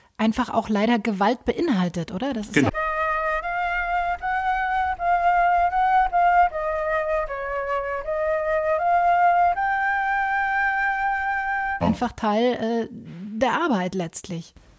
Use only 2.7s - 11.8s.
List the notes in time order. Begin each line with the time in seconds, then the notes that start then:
2.73 D#5
3.41 F5
4.20 F#5
4.98 F5
5.70 F#5
6.11 F5
6.50 D#5
7.27 C#5
8.04 D#5
8.79 F5
9.55 G5